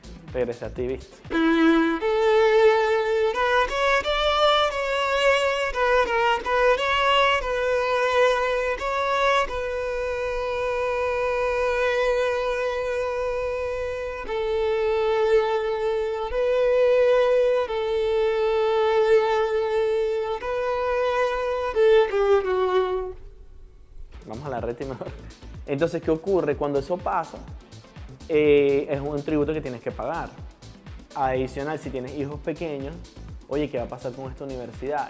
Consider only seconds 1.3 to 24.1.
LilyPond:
\new Staff \with { instrumentName = "violin" } { \time 4/4 \tempo 4 = 88 e'4 a'2 b'8 cis''8 | d''4 cis''4. b'8 ais'8 b'8 | cis''4 b'2 cis''4 | b'1~ |
b'2. a'4~ | a'2 b'2 | a'1 | b'2 a'8 g'8 fis'4 | }